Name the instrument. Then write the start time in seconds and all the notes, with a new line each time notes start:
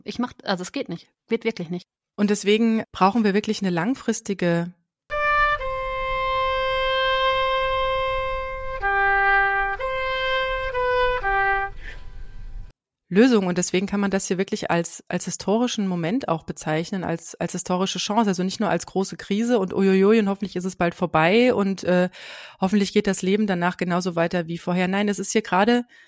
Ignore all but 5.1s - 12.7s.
oboe
5.10 D5
5.59 C5
8.80 G4
9.79 C5
10.72 B4
11.22 G4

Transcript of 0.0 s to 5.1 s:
Ich mach, also es geht nicht, geht wirklich nicht. Und deswegen brauchen wir wirklich eine langfristige